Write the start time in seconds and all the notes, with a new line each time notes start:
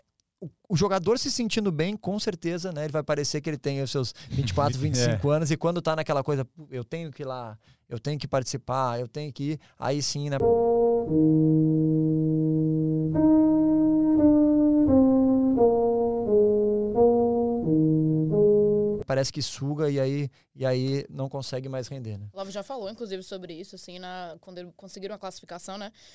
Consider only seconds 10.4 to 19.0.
10.40 A#3
11.06 D#3
13.14 D#4
14.17 D4
14.87 C4
15.57 A#3
16.26 G#3
16.95 A#3
17.63 D#3
18.30 G#3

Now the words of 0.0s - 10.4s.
o, jogador se sentindo bem, com certeza, né? Ele vai parecer que ele tem os seus 24, 25 anos, e quando tá naquela coisa, "Pô, eu tenho que ir lá, eu tenho que participar, eu tenho que ir, aí sim, né?